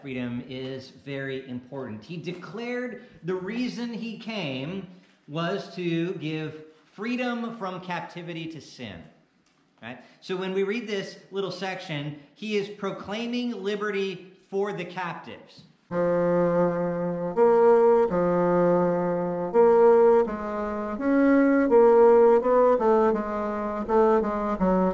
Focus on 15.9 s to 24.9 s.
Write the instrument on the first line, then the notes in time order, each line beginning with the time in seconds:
bassoon
15.90 F3
17.35 A#3
18.09 F3
19.52 A#3
20.25 G#3
20.98 C#4
21.69 A#3
22.41 B3
22.78 A3
23.13 G#3
23.87 A3
24.21 G#3
24.58 F#3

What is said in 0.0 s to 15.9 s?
freedom is very important. He declared the reason he came was to give freedom from captivity to sin. Right? So when we read this little section, he is proclaiming liberty for the captives.